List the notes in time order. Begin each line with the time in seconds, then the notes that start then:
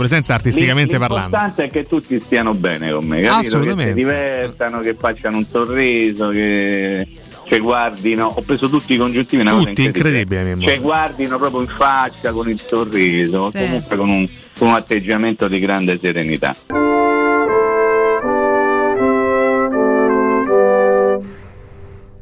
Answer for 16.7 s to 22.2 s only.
16.70 D4 F4 A4 F5
17.47 A3 E4 C5
18.20 B3 D4 G4 D5
18.95 C4 E5
19.71 A3 F#4 D5
20.09 C5
20.45 G3 B3 G4 D5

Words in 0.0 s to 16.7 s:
presenza artisticamente parlando. L'importante è che tutti stiano bene me, capito? Assolutamente. Che si divertano, che facciano un sorriso, che ci guardino. Ho preso tutti i congiuntivi, una cosa Tutti, incredibile, Mimmo. Ci guardino proprio in faccia con il sorriso, Sì. comunque con un, con un atteggiamento di grande serenità.